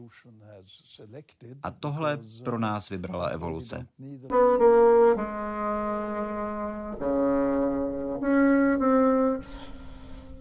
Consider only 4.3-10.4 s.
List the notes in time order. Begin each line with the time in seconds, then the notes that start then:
4.30 B3
4.58 A#3
5.15 G#3
6.99 C#3
8.20 C#4
8.79 C4